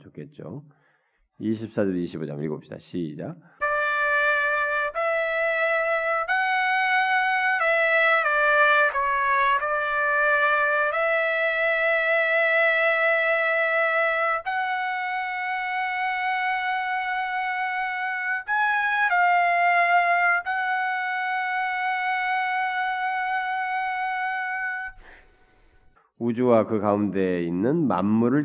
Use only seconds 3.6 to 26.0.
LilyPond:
\new Staff \with { instrumentName = "trumpet" } { \time 4/4 \tempo 4 = 90 d''2 e''2 | fis''2 e''4 d''4 | cis''4 d''2 e''4~ | e''1~ |
e''16 fis''2.~ fis''8.~ | fis''2~ fis''16 gis''4 f''8.~ | f''4~ f''16 fis''2~ fis''8.~ | fis''1 | }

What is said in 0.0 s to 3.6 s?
좋겠죠. 24절 25절 읽어봅시다. 시작.